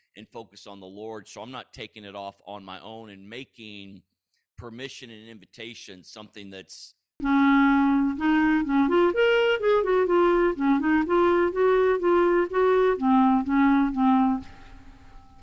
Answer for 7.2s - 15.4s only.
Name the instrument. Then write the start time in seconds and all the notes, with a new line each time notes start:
clarinet
7.20 C#4
8.16 D#4
8.64 C#4
8.88 F4
9.13 A#4
9.59 G#4
9.83 F#4
10.06 F4
10.55 C#4
10.79 D#4
11.06 F4
11.51 F#4
11.99 F4
12.50 F#4
12.97 C4
13.44 C#4
13.91 C4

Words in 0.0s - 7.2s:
and focus on the lord. So i'm not taking it off on my own and making permission and invitation something that's